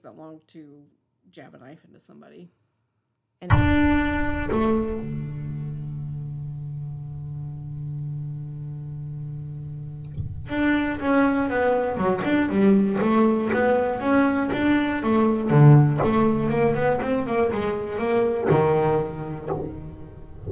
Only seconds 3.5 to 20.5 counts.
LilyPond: \new Staff \with { instrumentName = "double bass" } { \time 4/4 \tempo 4 = 120 d'2 a4 d4~ | d1~ | d1~ | d2 d'4 cis'4 |
b4 fis8 d'8 g4 a4 | b4 cis'4 d'4 a4 | d4 a4 ais8 b8 c'8 ais8 | gis4 ais4 dis2 | }